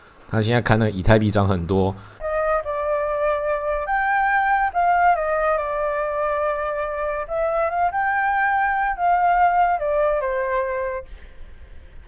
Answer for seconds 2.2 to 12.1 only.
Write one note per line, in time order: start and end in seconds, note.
2.20 2.62 D#5
2.64 3.86 D5
3.86 4.70 G5
4.73 5.15 F5
5.15 5.57 D#5
5.57 7.26 D5
7.27 7.69 E5
7.69 7.91 F5
7.91 8.96 G5
8.96 9.79 F5
9.79 10.20 D5
10.20 11.05 C5